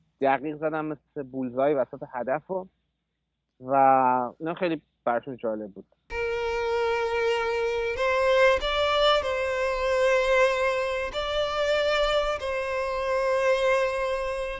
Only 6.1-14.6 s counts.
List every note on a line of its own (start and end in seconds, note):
6.10 7.96 A#4
7.96 8.59 C5
8.61 9.22 D5
9.22 11.11 C5
11.12 12.39 D5
12.39 14.59 C5